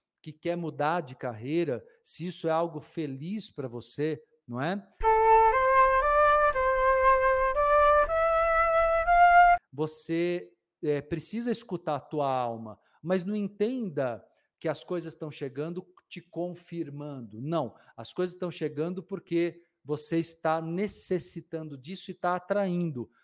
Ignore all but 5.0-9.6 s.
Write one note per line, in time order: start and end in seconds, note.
5.03 5.52 A4
5.52 6.01 C5
6.01 6.52 D5
6.54 7.54 C5
7.54 8.05 D5
8.07 9.05 E5
9.05 9.56 F5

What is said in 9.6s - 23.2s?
Você é, precisa escutar a tua alma, mas não entenda que as coisas estão chegando te confirmando. Não, as coisas estão chegando porque você está necessitando disso e está atraindo.